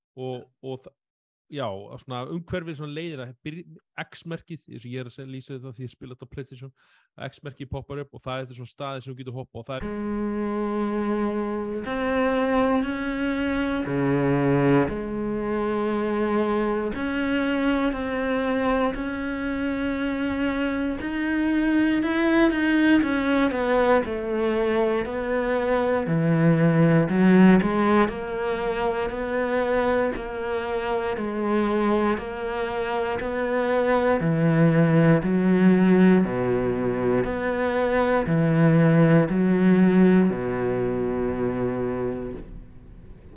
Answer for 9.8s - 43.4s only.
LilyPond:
\new Staff \with { instrumentName = "cello" } { \time 4/4 \tempo 4 = 59 gis2 c'4 cis'4 | cis4 gis2 cis'4 | c'4 cis'2 dis'4 | e'8 dis'8 cis'8 b8 a4 b4 |
e4 fis8 gis8 ais4 b4 | ais4 gis4 ais4 b4 | e4 fis4 b,4 b4 | e4 fis4 b,2 | }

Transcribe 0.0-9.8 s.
og, og þa- já, svona umhverfið svona leiðir að X-merkið, eins og ég er að segja lýsa það því ég spila þetta á Playstation, X-merkið poppar upp og það er þetta svona staði sem þú getur hoppa og það